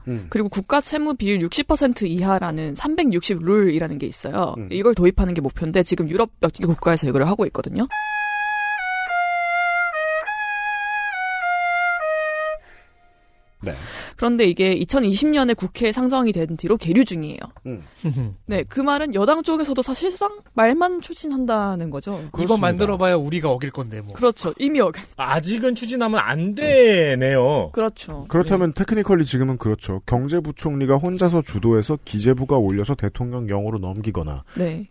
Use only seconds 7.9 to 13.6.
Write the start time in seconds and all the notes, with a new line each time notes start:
7.90 G#5
8.78 F#5
9.08 F5
9.92 D#5
10.25 G#5
11.12 F#5
11.42 F5
11.99 D#5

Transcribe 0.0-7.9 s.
음. 그리고 국가 채무 비율 60% 이하라는 360 룰이라는 게 있어요. 음. 이걸 도입하는 게 목표인데 지금 유럽 몇개 국가에서 이걸 하고 있거든요.